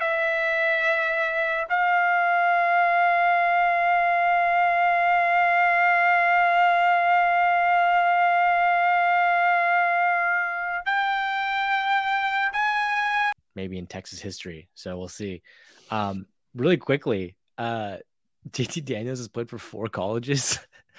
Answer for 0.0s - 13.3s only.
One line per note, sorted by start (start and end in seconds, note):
0.00 1.67 E5
1.69 10.85 F5
10.85 12.52 G5
12.52 13.33 G#5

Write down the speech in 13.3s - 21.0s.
maybe in Texas history. So we'll see. Um, really quickly, uh, JT Daniels has played for four colleges